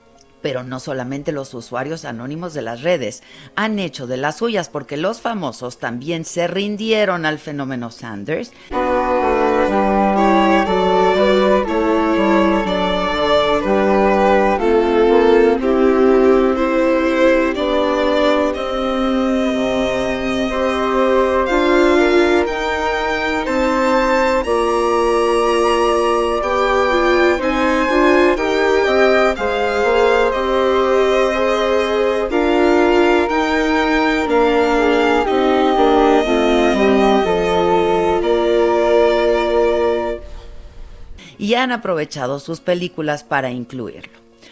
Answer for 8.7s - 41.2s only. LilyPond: <<
  \new Staff \with { instrumentName = "violin" } { \time 4/4 \tempo 4 = 61 b'4. cis''8 d''4 cis''4 | d''4 b'4 a'4 g'4 | c''4 d''4 dis''2~ | dis''4 f''4 g''4 a''4 |
ais''2 g''4 gis''4 | g''4 f''4 dis''2 | f''4 g''4 f''4 dis''4~ | dis''2 d''2 | }
  \new Staff \with { instrumentName = "flute" } { \time 4/4 fis'4 g'4 a'8 b'8 a'4~ | a'4 g'4 f'4 e'4 | g'1 | c''4. ais'4. c''4 |
d''2. c''4 | ais'8 dis''8 c''2. | ais'2~ ais'8 gis'8 g'4 | f'8 g'8 a'4 ais'2 | }
  \new Staff \with { instrumentName = "viola" } { \time 4/4 d'4. e'8 fis'4 e'4 | d'2 c'2 | e'4 d'4 c'2 | g'4 f'4 dis'2 |
f'2 g'8 f'8 dis'8 f'8 | g'4 gis'4 g'4 gis'4 | f'4 dis'4 d'4 dis'8 d'8 | c'4 f'2. | }
  \new Staff \with { instrumentName = "bassoon" } { \time 4/4 b8 a8 g4 fis8 g8 a8 g8 | fis8 d8 g4 a8 ais8 c'4~ | c'4 b4 c'4 c4 | c'4 d'4 dis'4 c'4 |
ais2 b4 c'8 d'8 | dis'8 c'8 gis8 ais8 c'2 | d'4 dis'4 ais4 c'8 ais8 | a8 g8 f4 ais2 | }
>>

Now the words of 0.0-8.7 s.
Pero no solamente los usuarios anónimos de las redes han hecho de las suyas porque los famosos también se rindieron al fenómeno Sanders